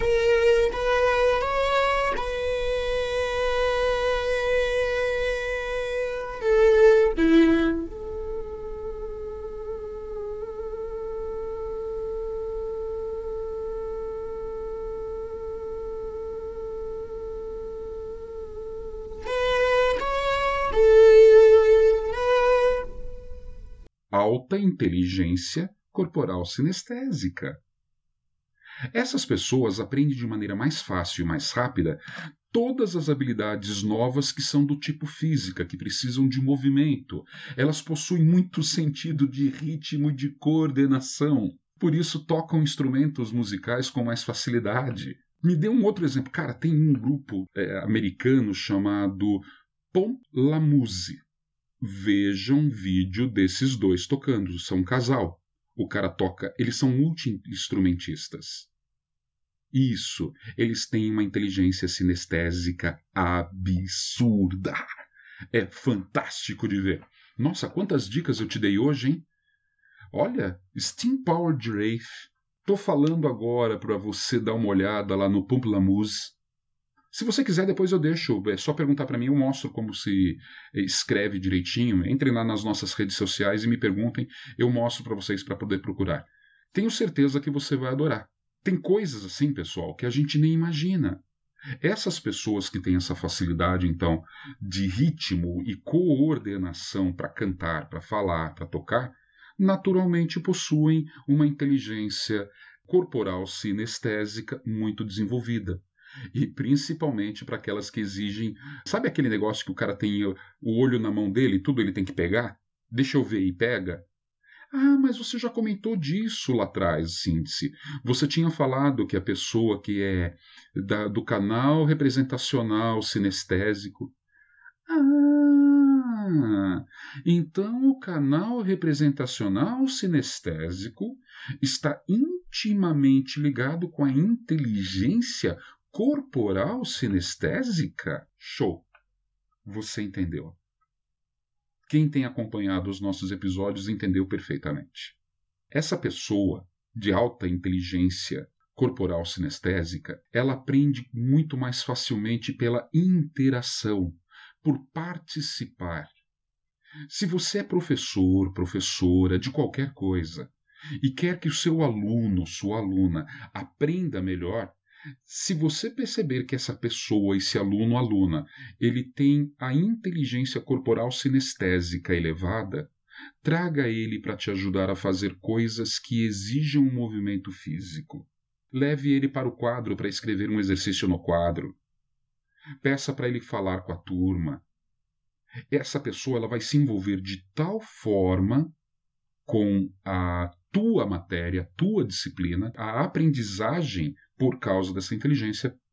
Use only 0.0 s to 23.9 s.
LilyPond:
\new Staff \with { instrumentName = "viola" } { \time 4/4 \tempo 4 = 84 ais'4 b'4 cis''4 b'4~ | b'1~ | b'4 a'4 e'4 a'4~ | a'1~ |
a'1~ | a'1~ | a'2. b'4 | cis''4 a'2 b'4 | }